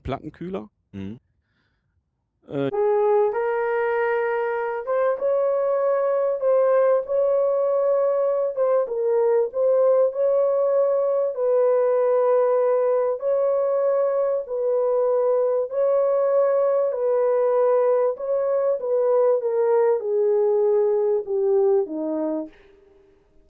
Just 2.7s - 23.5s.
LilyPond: \new Staff \with { instrumentName = "horn" } { \time 4/4 \tempo 4 = 97 gis'4 ais'2~ ais'8 c''8 | cis''2 c''4 cis''4~ | cis''4. c''8 ais'4 c''4 | cis''2 b'2~ |
b'4 cis''2 b'4~ | b'4 cis''2 b'4~ | b'4 cis''4 b'4 ais'4 | gis'2 g'4 dis'4 | }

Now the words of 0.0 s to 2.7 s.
Plattenkühler. Mhm. Äh,